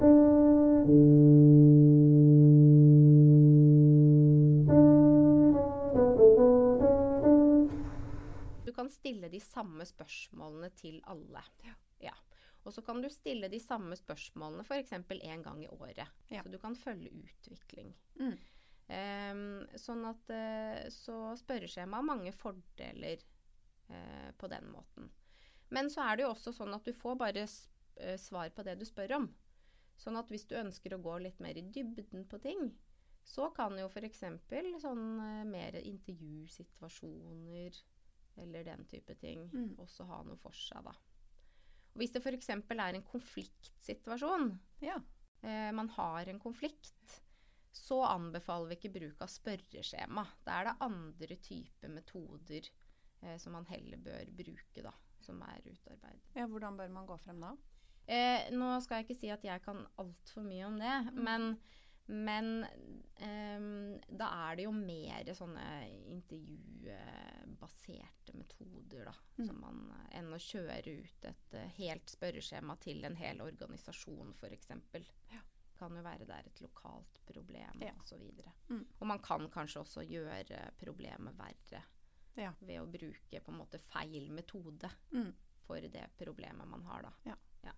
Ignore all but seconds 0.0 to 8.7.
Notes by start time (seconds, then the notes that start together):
0.00 D4
0.85 D3
4.68 D4
5.52 C#4
5.94 B3
6.17 A3
6.36 B3
6.79 C#4
7.22 D4